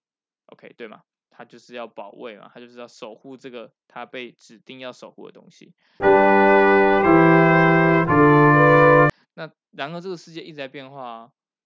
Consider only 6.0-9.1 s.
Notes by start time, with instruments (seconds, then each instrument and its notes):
6.00 tuba G3, trombone D4, horn G4, trumpet B4
7.02 tuba E3, trombone E4, trumpet C5
8.06 tuba D3, trombone F4, horn A4, trumpet D5
8.55 horn B4